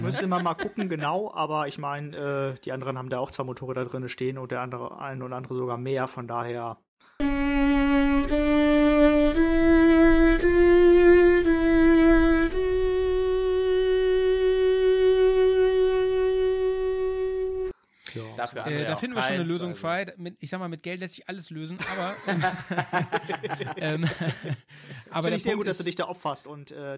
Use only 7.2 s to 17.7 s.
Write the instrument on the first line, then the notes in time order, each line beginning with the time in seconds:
viola
7.20 C#4
8.29 D4
9.34 E4
10.40 F4
11.44 E4
12.52 F#4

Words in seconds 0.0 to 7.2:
Ne? Müsste man mal gucken, genau, aber ich meine, äh, die anderen haben da auch zwei Motorräder drinne stehen und der andere, ein oder andere sogar mehr, von daher.